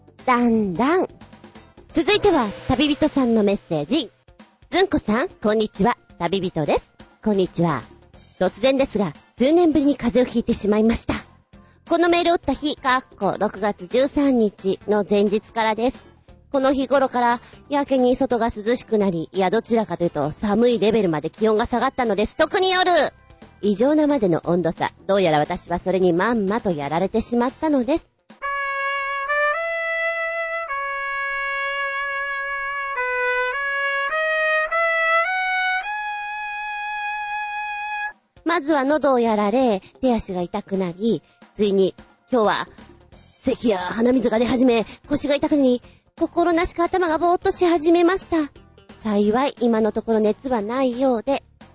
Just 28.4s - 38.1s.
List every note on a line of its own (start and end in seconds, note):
28.42 29.27 C#5
29.27 29.53 D5
29.53 30.68 E5
30.68 32.96 C#5
32.96 33.52 B4
33.52 34.09 C#5
34.10 34.67 D#5
34.70 35.24 E5
35.24 35.82 F#5
35.82 38.11 G#5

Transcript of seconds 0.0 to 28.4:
だんだん。続いては、旅人さんのメッセージ。ずんこさん、こんにちは。旅人です。こんにちは。突然ですが、数年ぶりに風邪をひいてしまいました。このメールを打った日、かっこ6月13日の前日からです。この日頃からやけに外が涼しくなり、いやどちらかというと寒いレベルまで気温が下がったのです。特に夜異常なまでの温度差。どうやら私はそれにまんまとやられてしまったのです。